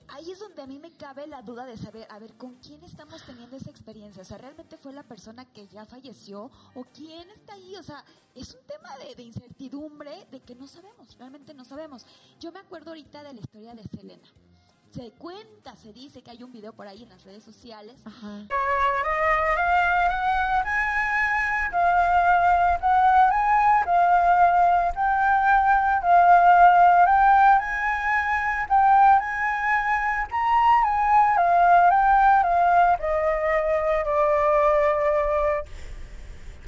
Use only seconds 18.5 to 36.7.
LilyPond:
\new Staff \with { instrumentName = "flute" } { \time 4/4 \tempo 4 = 112 cis''4 dis''4 f''4 fis''4 | gis''2 f''2 | fis''4 gis''4 f''2 | g''2 f''2 |
g''4 gis''2 g''4 | gis''2 ais''4 gis''4 | f''4 g''4 f''4 dis''4~ | dis''4 d''2. | }